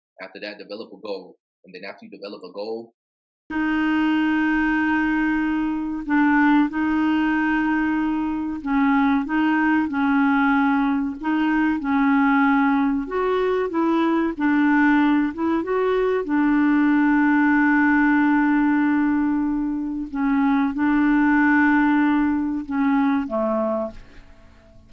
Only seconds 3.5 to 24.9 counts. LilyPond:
\new Staff \with { instrumentName = "clarinet" } { \time 4/4 \tempo 4 = 94 dis'1 | d'4 dis'2. | cis'4 dis'4 cis'2 | dis'4 cis'2 fis'4 |
e'4 d'4. e'8 fis'4 | d'1~ | d'2 cis'4 d'4~ | d'2 cis'4 a4 | }